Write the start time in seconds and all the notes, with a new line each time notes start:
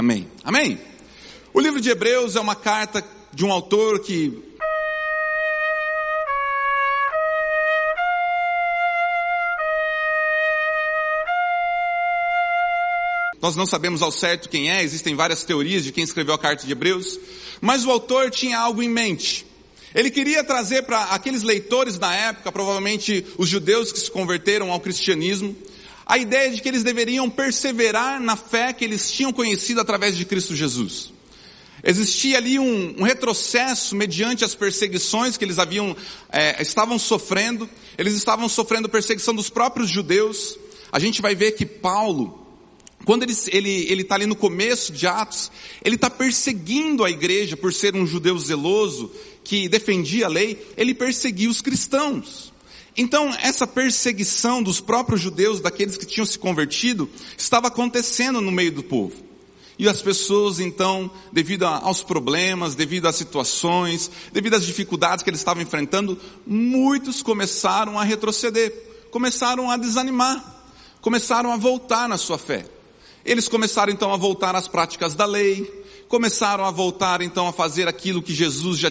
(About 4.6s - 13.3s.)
4.60 D#5
6.26 C#5
7.11 D#5
7.96 F5
9.57 D#5
11.26 F5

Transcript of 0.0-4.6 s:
amém. Amém. O livro de Hebreus é uma carta de um autor que